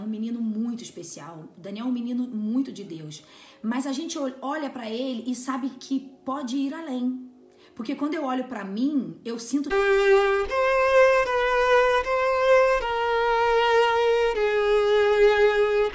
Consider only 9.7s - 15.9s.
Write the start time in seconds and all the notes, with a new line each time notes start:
9.70 G4
10.49 C5
11.25 B4
12.04 C5
12.80 A#4
14.34 G#4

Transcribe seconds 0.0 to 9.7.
um menino muito especial. O Daniel é um menino muito de Deus. Mas a gente ol- olha para ele e sabe que pode ir além. Porque quando eu olho para mim, eu sinto